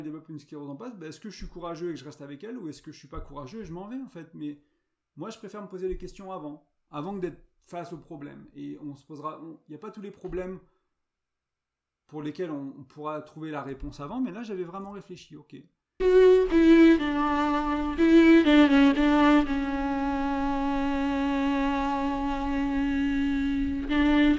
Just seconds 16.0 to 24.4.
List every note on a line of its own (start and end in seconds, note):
16.00 16.48 F#4
16.51 16.98 E4
16.98 17.97 D4
17.98 18.45 E4
18.45 18.68 D4
18.68 18.92 C#4
18.96 19.45 D4
19.46 23.88 C#4
23.88 24.38 D4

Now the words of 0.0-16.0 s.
elle développe une sclérose en passe, ben est-ce que je suis courageux et que je reste avec elle ou est-ce que je suis pas courageux et je m'en vais en fait? Mais moi je préfère me poser les questions avant, avant que d'être face au problème. Et on se posera, il n'y a pas tous les problèmes pour lesquels on, pourra trouver la réponse avant, mais là j'avais vraiment réfléchi, ok.